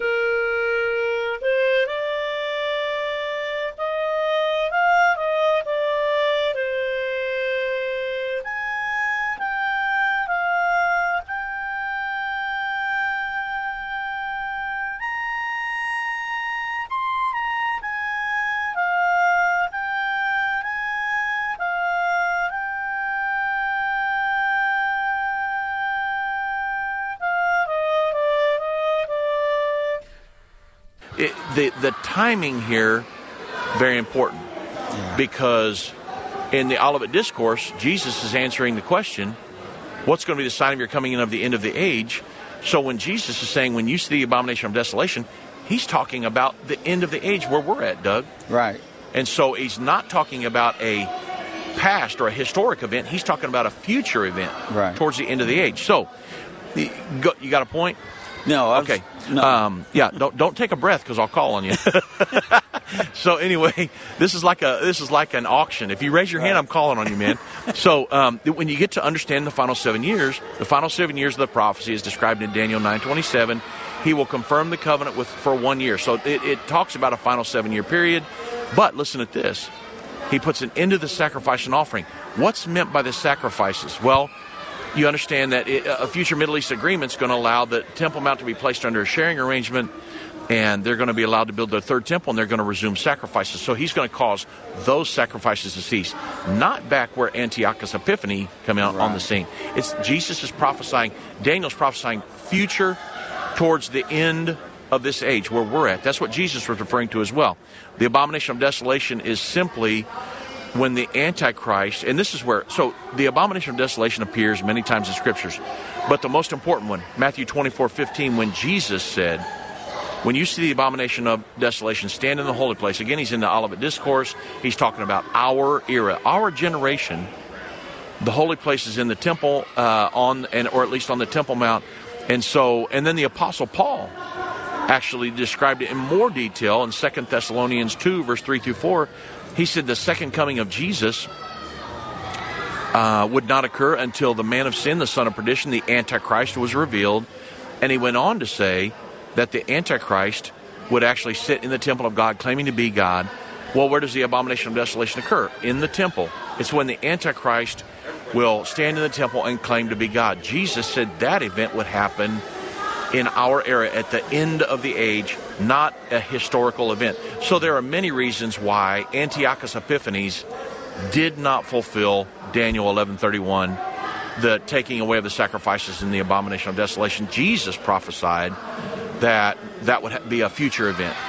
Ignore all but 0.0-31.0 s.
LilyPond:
\new Staff \with { instrumentName = "clarinet" } { \time 4/4 \tempo 4 = 64 ais'4. c''8 d''2 | dis''4 f''8 dis''8 d''4 c''4~ | c''4 gis''4 g''4 f''4 | g''1 |
ais''2 c'''8 ais''8 gis''4 | f''4 g''4 gis''4 f''4 | g''1~ | g''4 f''8 dis''8 d''8 dis''8 d''4 | }